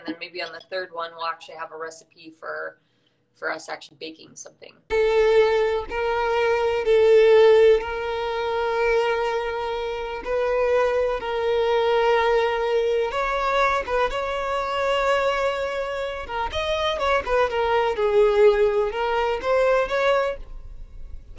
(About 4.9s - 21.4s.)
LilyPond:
\new Staff \with { instrumentName = "violin" } { \time 4/4 \tempo 4 = 124 a'2 ais'2 | a'2 ais'2~ | ais'2. b'4~ | b'4 ais'2.~ |
ais'4 cis''4. b'8 cis''4~ | cis''2.~ cis''8 ais'8 | dis''4 cis''8 b'8 ais'4 gis'4~ | gis'4 ais'4 c''4 cis''4 | }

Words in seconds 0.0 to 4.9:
And then maybe on the third one, we'll actually have a recipe for for us actually baking something.